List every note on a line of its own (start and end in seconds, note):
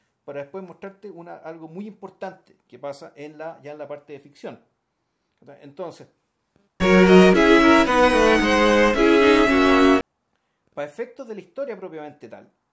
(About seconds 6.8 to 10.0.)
6.80 7.32 F#3
6.80 7.34 F#4
6.80 7.34 A#4
6.80 7.05 C#5
7.06 7.33 D#5
7.32 7.86 C#4
7.32 7.87 E4
7.32 7.61 G#4
7.32 7.86 E5
7.62 7.85 A#4
7.85 8.13 B3
7.85 8.94 D#4
7.85 8.38 B4
7.85 8.93 F#5
8.13 8.39 A3
8.40 8.94 G#3
8.40 8.96 C5
8.94 9.47 C#4
8.94 9.21 E4
8.94 9.49 G#4
8.94 10.01 E5
9.21 9.45 D#4
9.45 10.01 A#3
9.45 9.98 C#4
9.45 10.01 F#4